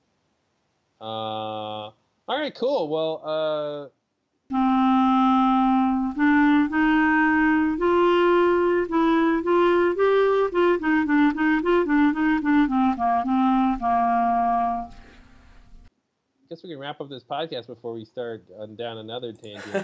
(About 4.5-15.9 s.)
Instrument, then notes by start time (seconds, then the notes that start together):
clarinet
4.50 C4
6.15 D4
6.69 D#4
7.78 F4
8.88 E4
9.42 F4
9.95 G4
10.51 F4
10.79 D#4
11.05 D4
11.34 D#4
11.62 F4
11.85 D4
12.12 D#4
12.41 D4
12.67 C4
12.96 A#3
13.23 C4
13.79 A#3